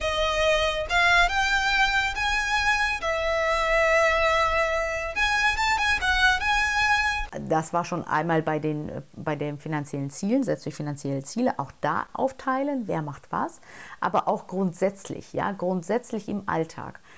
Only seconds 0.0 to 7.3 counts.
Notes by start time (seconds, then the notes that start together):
0.00 D#5
0.89 F5
1.29 G5
2.15 G#5
3.01 E5
5.15 G#5
5.57 A5
5.77 G#5
6.01 F#5
6.40 G#5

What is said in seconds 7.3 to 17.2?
das war schon einmal bei den, äh, bei den finanziellen Zielen, setzt euch finanzielle Ziele, auch da aufteilen, wer macht was, aber auch grundsätzlich, ja, grundsätzlich im Alltag.